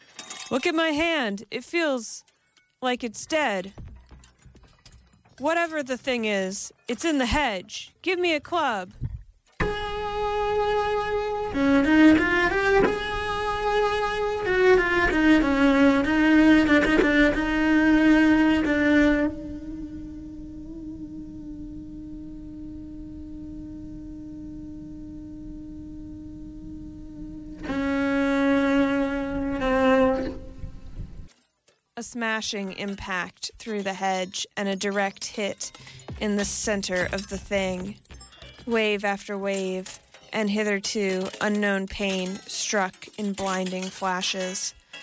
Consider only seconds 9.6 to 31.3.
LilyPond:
\new Staff \with { instrumentName = "cello" } { \time 4/4 \tempo 4 = 93 gis'2. cis'8 dis'8 | f'8 g'8 gis'2~ gis'8 fis'8 | f'8 dis'8 cis'4 dis'4 d'16 dis'16 d'8 | dis'2 d'4 dis'4~ |
dis'1~ | dis'1~ | dis'1 | cis'2. c'4 | }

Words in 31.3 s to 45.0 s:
A smashing impact through the hedge and a direct hit in the center of the thing. Wave after wave, and hitherto unknown pain struck in blinding flashes.